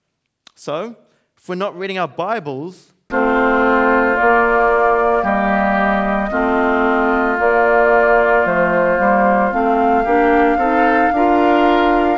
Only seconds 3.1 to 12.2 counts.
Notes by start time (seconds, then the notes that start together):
3.10 A3 C4 F4 C5
4.15 A#3 D5
5.22 G3 G4 D#5
6.30 A3 C4 F4
7.37 A#3 D5
8.44 F3 A3 C5
8.96 G3 A#3
9.50 A3 C4 F5
10.03 A#3 D4 G4
10.56 C4 D#4 A4
11.11 D4 F4 A#4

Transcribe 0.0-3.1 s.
So, if we're not reading our Bibles,